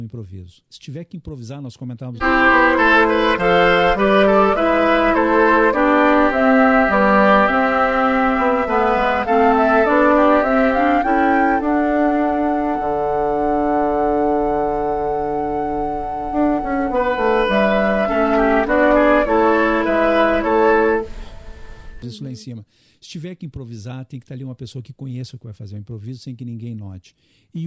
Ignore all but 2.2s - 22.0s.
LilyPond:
<<
  \new Staff \with { instrumentName = "flute" } { \time 4/4 \tempo 4 = 102 c''2 f''4 d''4 | e''4 c''4 d''4 e''4 | d''4 e''2. | f''8 e''8 d''4 e''8 f''8 g''4 |
fis''1~ | fis''1~ | fis''2 e''2 | d''4 cis''4 e''4 cis''4 | }
  \new Staff \with { instrumentName = "oboe" } { \time 4/4 g'4 a'8 b'8 c''4 b'8 a'8 | b'4 a'4 g'2~ | g'2. b'4 | a'4. g'4. a'4~ |
a'1~ | a'1~ | a'4 b'2 a'8 g'8 | fis'8 gis'8 a'4 b'4 a'4 | }
  \new Staff \with { instrumentName = "clarinet" } { \time 4/4 e'2 a'4 g'4 | e'2 d'4 c'4 | g4 c'2 b4 | c'4 d'4 c'8 d'8 e'4 |
d'1~ | d'1~ | d'2. cis'4 | d'4 e'2. | }
  \new Staff \with { instrumentName = "bassoon" } { \time 4/4 c'8 b8 a4 f4 g4 | gis4 a4 b4 c'4 | b4 c'4. b8 a8 gis8 | a4 b4 c'4 cis'4 |
d'2 d2~ | d1 | d'8 cis'8 b8 a8 g4 a4 | b4 a4 gis4 a4 | }
>>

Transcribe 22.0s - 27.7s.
uhum. isso lá em uhum. cima. Se tiver que improvisar, tem que estar tá ali uma pessoa que conheça o que vai fazer o improviso sem que ninguém note. E